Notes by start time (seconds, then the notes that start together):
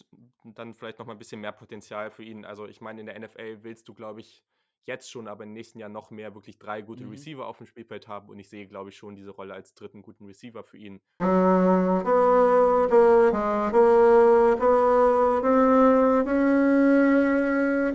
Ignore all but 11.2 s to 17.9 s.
11.20 F#3
12.03 B3
12.90 A#3
13.32 G#3
13.72 A#3
14.59 B3
15.42 C4
16.24 C#4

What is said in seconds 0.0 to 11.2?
dann vielleicht noch mal ein bisschen mehr Potenzial für ihn. Also ich meine, in der NFL willst du, glaube ich, jetzt schon, aber im nächsten Jahr noch mehr wirklich drei gute mhm. Receiver auf dem Spielfeld haben. Und ich sehe, glaube ich, schon diese Rolle als dritten guten Receiver für ihn,